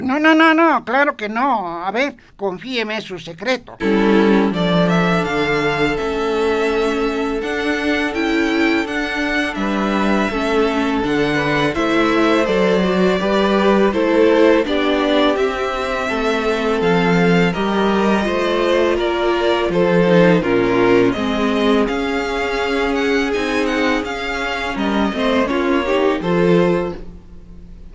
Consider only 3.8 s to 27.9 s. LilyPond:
<<
  \new Staff \with { instrumentName = "violin" } { \time 4/4 \tempo 4 = 83 a'4 d''8 e''8 f''4 e''4~ | e''4 fis''4 g''4 fis''4 | e''2 fis''4 e''4 | d''2 c''4 d''4 |
e''2 f''4 dis''4~ | dis''4 d''4 c''4 ais'4 | dis''4 f''4. fis''8 gis''8 fis''8 | f''4 dis''4 cis''4 c''4 | }
  \new Staff \with { instrumentName = "violin" } { \time 4/4 e'4 a'2.~ | a'1 | b'4 a'4. b'8 c''4~ | c''4 b'4 a'4 g'4~ |
g'4 a'2 ais'4 | c''4 ais'4 a'4 f'4 | gis'1~ | gis'4 ais'8 c''8 f'8 g'8 a'4 | }
  \new Staff \with { instrumentName = "viola" } { \time 4/4 cis'4 d'2 cis'4~ | cis'4 d'4 e'4 d'4~ | d'4 cis'4 d'4 e'4 | a'8 fis'8 g'4 e'4 d'4 |
c'2. g'4 | f'2~ f'8 dis'8 cis'4 | c'4 cis'2 dis'4 | cis'4. c'8 cis'8 dis'8 f'4 | }
  \new Staff \with { instrumentName = "cello" } { \time 4/4 g4 f4 d4 a4~ | a4 d'4 cis'4 d'4 | g4 a4 d4 a4 | fis4 g4 a4 b4 |
c'4 a4 f4 g4 | a4 ais4 f4 ais,4 | gis4 cis'2 c'4 | cis'4 g8 a8 ais4 f4 | }
>>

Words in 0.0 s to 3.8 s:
No, no, no, no, claro que no. A ver, confíeme su secreto.